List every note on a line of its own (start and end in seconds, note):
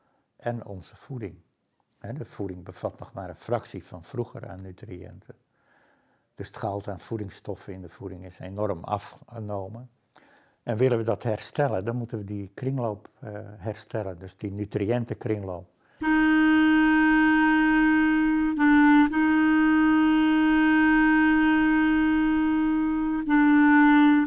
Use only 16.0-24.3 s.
16.01 18.56 D#4
18.56 19.08 D4
19.09 23.23 D#4
23.26 24.26 D4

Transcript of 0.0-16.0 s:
en onze voeding. de voeding bevat nog maar een fractie van vroeger aan nutriënten. Dus het gehalte aan voedingsstoffen in de voeding is enorm afgenomen. En willen we dat herstellen, dan moeten we die kringloop uh, herstellen, dus die nutriëntenkringloop.